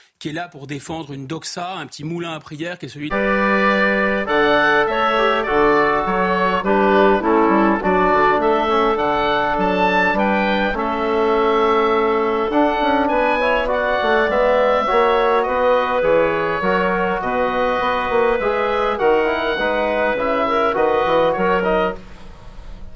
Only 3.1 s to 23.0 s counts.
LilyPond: <<
  \new Staff \with { instrumentName = "oboe" } { \time 4/4 \tempo 4 = 102 d''2 fis''4 e''4 | d''4 cis''4 b'4 a'4 | d''4 e''4 fis''4 a''4 | g''4 e''2. |
fis''4 gis''4 fis''4 e''4~ | e''4 dis''4 cis''2 | dis''2 e''4 fis''4~ | fis''4 e''4 dis''4 cis''8 dis''8 | }
  \new Staff \with { instrumentName = "clarinet" } { \time 4/4 b'2 d''4 cis''4 | a'2 g'4 e'4 | fis'4 a'2. | b'4 a'2.~ |
a'4 b'8 cis''8 d''2 | cis''4 b'2 ais'4 | b'2. ais'4 | b'4. ais'8 b'4 ais'4 | }
  \new Staff \with { instrumentName = "trombone" } { \time 4/4 g'2 a'4. g'8 | fis'2 d'4 cis'4 | d'4. cis'8 d'2~ | d'4 cis'2. |
d'4. e'8 fis'4 b4 | fis'2 gis'4 fis'4~ | fis'2 gis'4 fis'8 e'8 | dis'4 e'4 fis'4. dis'8 | }
  \new Staff \with { instrumentName = "bassoon" } { \time 4/4 g2 d4 a4 | d4 fis4 g4 a8 g8 | fis8 d8 a4 d4 fis4 | g4 a2. |
d'8 cis'8 b4. a8 gis4 | ais4 b4 e4 fis4 | b,4 b8 ais8 gis4 dis4 | gis4 cis4 dis8 e8 fis4 | }
>>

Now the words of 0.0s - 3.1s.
qui est là pour défendre une doxa, un petit moulin à prière qui est celui